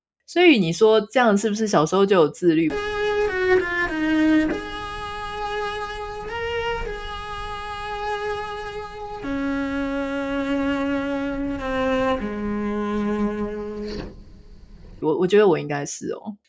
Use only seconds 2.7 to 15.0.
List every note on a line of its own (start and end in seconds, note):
2.70 3.28 G#4
3.28 3.58 F#4
3.59 3.89 F4
3.89 4.48 D#4
4.51 6.28 G#4
6.28 6.86 A#4
6.86 9.23 G#4
9.23 11.59 C#4
11.59 12.18 C4
12.19 13.98 G#3